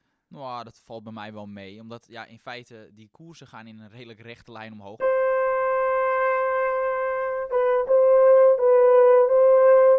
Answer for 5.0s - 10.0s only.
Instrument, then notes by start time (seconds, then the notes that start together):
horn
5.00 C5
7.50 B4
7.87 C5
8.58 B4
9.28 C5